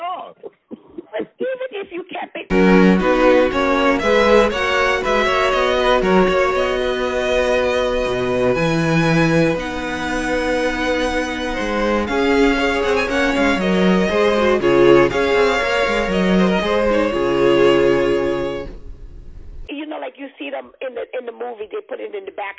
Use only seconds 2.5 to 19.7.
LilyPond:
<<
  \new Staff \with { instrumentName = "violin" } { \time 4/4 \tempo 4 = 119 ais'4 b'4 cis''4 e''4 | fis''4 e''4 dis''4 cis''4 | dis''1 | gis''2 fis''2~ |
fis''2. f''4~ | f''8 fis''16 gis''16 fis''8 f''8 dis''2 | cis''4 f''2 dis''4~ | dis''8 cis''2.~ cis''8 | }
  \new Staff \with { instrumentName = "violin" } { \time 4/4 fis'2. b'4 | cis''4 b'8 cis''4 b'8 ais'8 cis''8~ | cis''8 b'2.~ b'8~ | b'1~ |
b'2 c''4 gis'4 | cis''2. c''4 | gis'4 cis''2~ cis''8 c''16 ais'16 | c''4 gis'2. | }
  \new Staff \with { instrumentName = "viola" } { \time 4/4 cis'4 dis'4 cis'4 gis'4 | fis'1~ | fis'1 | e'2 dis'2~ |
dis'2. cis'4 | gis'4 cis'4 ais'4 gis'8 fis'8 | f'4 gis'4 ais'2 | gis'8 dis'8 f'2. | }
  \new Staff \with { instrumentName = "cello" } { \time 4/4 fis4 b4 ais4 gis4 | ais4 gis8 ais8 b4 fis8 ais8 | b2. b,4 | e2 b2~ |
b2 gis4 cis'4~ | cis'8 c'8 ais8 gis8 fis4 gis4 | cis4 cis'8 c'8 ais8 gis8 fis4 | gis4 cis2. | }
>>